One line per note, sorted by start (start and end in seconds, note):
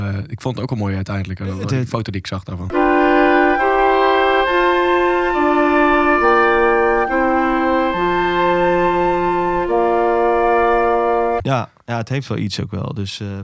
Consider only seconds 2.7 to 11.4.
2.70 3.57 D4
2.70 3.57 F4
2.70 3.58 B4
2.70 4.45 G5
3.57 4.44 E4
3.57 4.47 G4
3.57 5.32 C5
4.45 5.33 F4
4.45 7.07 F4
4.45 6.19 A5
5.33 6.20 D4
5.33 7.07 D5
6.20 7.07 A#3
6.20 7.92 G5
7.07 7.93 C4
7.07 7.94 E4
7.07 9.68 C5
7.92 9.67 F3
7.92 11.40 F4
7.92 9.66 A5
9.67 11.40 A#3
9.67 11.40 D5
9.67 11.40 F5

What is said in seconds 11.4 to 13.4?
Ja, ja, het heeft wel iets ook wel. Dus, eh,